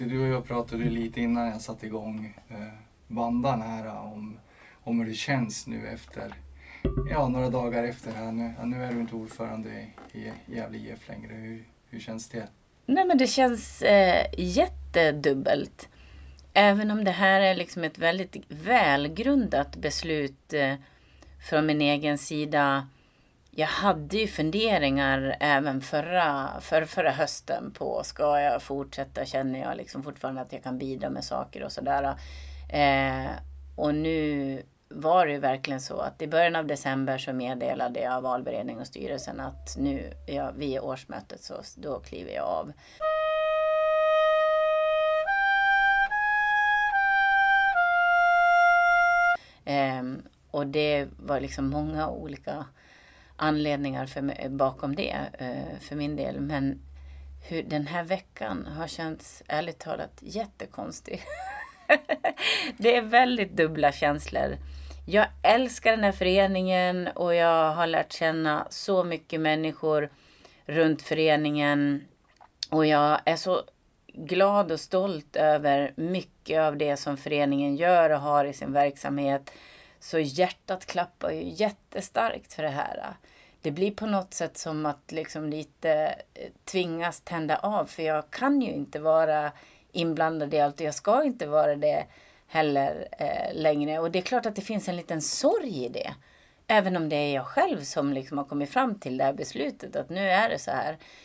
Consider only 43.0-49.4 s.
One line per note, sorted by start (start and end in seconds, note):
43.00 45.25 D#5
45.25 46.07 G5
46.09 46.91 G#5
46.91 47.73 G5
47.73 49.35 F5